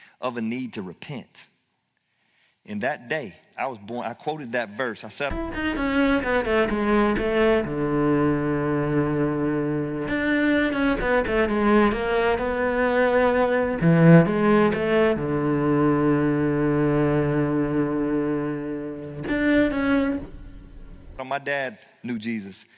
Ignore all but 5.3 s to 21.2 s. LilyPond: \new Staff \with { instrumentName = "cello" } { \time 4/4 \tempo 4 = 129 e'8 dis'8 cis'4 b8 a8 gis4 | a4 d2.~ | d2~ d16 d'4. cis'16~ | cis'16 b8 a8 gis4 ais4 b8.~ |
b2~ b16 e4 gis8.~ | gis16 a4 d2~ d8.~ | d1~ | d2 d'4 cis'4 | }